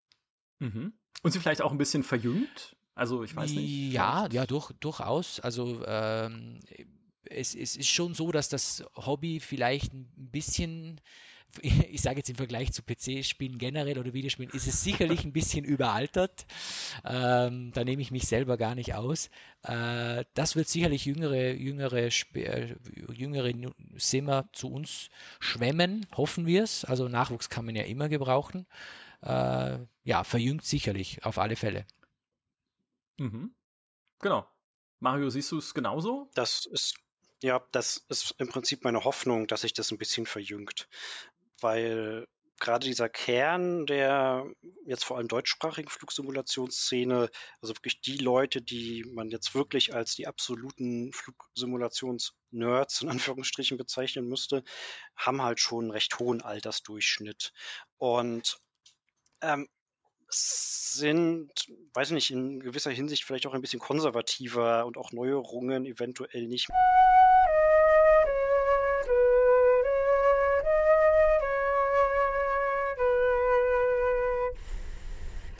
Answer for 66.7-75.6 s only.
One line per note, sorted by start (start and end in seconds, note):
66.70 67.46 F#5
67.46 68.25 D#5
68.25 69.04 C#5
69.06 69.83 B4
69.83 70.62 C#5
70.62 71.40 D#5
71.40 72.97 C#5
72.97 74.54 B4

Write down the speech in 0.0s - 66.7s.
Mhm. Und sie vielleicht auch ein bisschen verjüngt? Also ich weiß nicht. Ja, ja, durch, durchaus. Also ähm, es, es ist schon so, dass das Hobby vielleicht ein bisschen ich sage jetzt im Vergleich zu PC-Spielen generell oder Videospielen, ist es sicherlich ein bisschen überaltert. Ähm, da nehme ich mich selber gar nicht aus. Äh, das wird sicherlich jüngere, jüngere, äh, jüngere Simmer zu uns schwemmen, hoffen wir es. Also Nachwuchs kann man ja immer gebrauchen. Äh, ja, verjüngt sicherlich, auf alle Fälle. Mhm. Genau. Mario, siehst du es genauso? Das ist ja, das ist im Prinzip meine Hoffnung, dass sich das ein bisschen verjüngt weil gerade dieser Kern der jetzt vor allem deutschsprachigen Flugsimulationsszene, also wirklich die Leute, die man jetzt wirklich als die absoluten Flugsimulations-Nerds in Anführungsstrichen bezeichnen müsste, haben halt schon einen recht hohen Altersdurchschnitt. Und ähm, sind, weiß nicht, in gewisser Hinsicht vielleicht auch ein bisschen konservativer und auch Neuerungen eventuell nicht